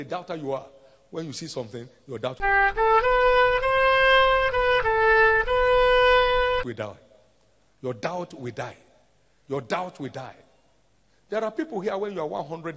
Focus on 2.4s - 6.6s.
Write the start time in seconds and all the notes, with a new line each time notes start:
2.40 G4
2.76 A4
3.02 B4
3.61 C5
4.52 B4
4.83 A4
5.46 B4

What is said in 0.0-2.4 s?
a doubter you are, when you see something, your doubt